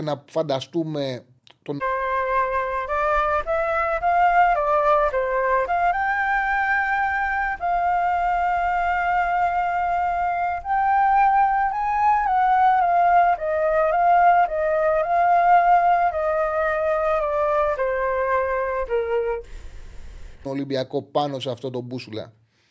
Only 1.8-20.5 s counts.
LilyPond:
\new Staff \with { instrumentName = "flute" } { \time 4/4 \tempo 4 = 109 c''2 d''4 e''4 | f''4 d''4 c''4 f''8 g''8~ | g''2~ g''8 f''4.~ | f''1 |
g''2 gis''4 fis''4 | f''4 dis''4 f''4 dis''4 | f''2 dis''2 | d''4 c''2 ais'4 | }